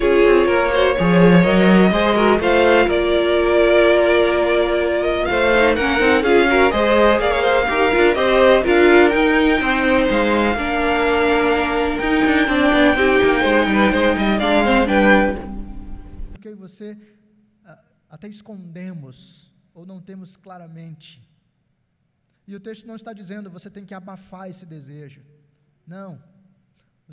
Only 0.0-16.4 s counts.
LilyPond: <<
  \new Staff \with { instrumentName = "violin" } { \time 4/4 \tempo 4 = 125 cis''2. dis''4~ | dis''4 f''4 d''2~ | d''2~ d''8 dis''8 f''4 | fis''4 f''4 dis''4 f''4~ |
f''4 dis''4 f''4 g''4~ | g''4 f''2.~ | f''4 g''2.~ | g''2 f''4 g''4 | }
  \new Staff \with { instrumentName = "violin" } { \time 4/4 gis'4 ais'8 c''8 cis''2 | c''8 ais'8 c''4 ais'2~ | ais'2. c''4 | ais'4 gis'8 ais'8 c''4 d''16 cis''16 c''8 |
ais'4 c''4 ais'2 | c''2 ais'2~ | ais'2 d''4 g'4 | c''8 b'8 c''8 dis''8 d''8 c''8 b'4 | }
  \new Staff \with { instrumentName = "viola" } { \time 4/4 f'4. fis'8 gis'4 ais'4 | gis'8 fis'8 f'2.~ | f'2.~ f'8 dis'8 | cis'8 dis'8 f'8 fis'8 gis'2 |
g'8 f'8 g'4 f'4 dis'4~ | dis'2 d'2~ | d'4 dis'4 d'4 dis'4~ | dis'2 d'8 c'8 d'4 | }
  \new Staff \with { instrumentName = "cello" } { \time 4/4 cis'8 c'8 ais4 f4 fis4 | gis4 a4 ais2~ | ais2. a4 | ais8 c'8 cis'4 gis4 ais4 |
dis'8 d'8 c'4 d'4 dis'4 | c'4 gis4 ais2~ | ais4 dis'8 d'8 c'8 b8 c'8 ais8 | gis8 g8 gis8 g8 gis4 g4 | }
>>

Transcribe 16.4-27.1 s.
que eu e você ah, até escondemos ou não temos claramente. E o texto não está dizendo você tem que abafar esse desejo. Não. O